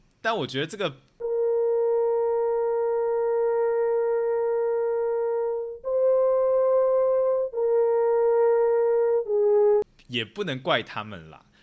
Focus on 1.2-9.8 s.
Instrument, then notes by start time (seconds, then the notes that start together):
horn
1.20 A#4
5.84 C5
7.53 A#4
9.25 G#4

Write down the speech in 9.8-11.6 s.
也不能怪他们啦。